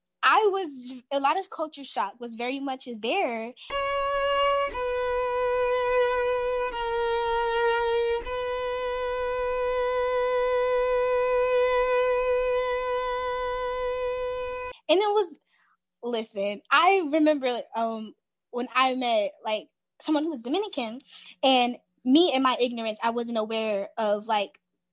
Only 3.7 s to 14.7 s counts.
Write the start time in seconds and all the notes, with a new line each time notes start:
3.70 C#5
4.73 B4
6.71 A#4
8.25 B4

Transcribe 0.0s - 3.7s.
I was a lot of culture shock was very much there, and